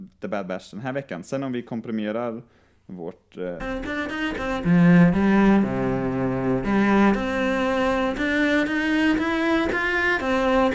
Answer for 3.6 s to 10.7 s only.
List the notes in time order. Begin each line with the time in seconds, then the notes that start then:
3.60 C4
3.86 D4
4.09 D#4
4.38 C4
4.64 F3
5.13 G3
5.63 C3
6.64 G3
7.14 C4
8.17 D4
8.66 D#4
9.18 E4
9.72 F4
10.20 C4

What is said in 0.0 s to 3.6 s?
The Bad Bash den här veckan. Sen om vi komprimerar vårt,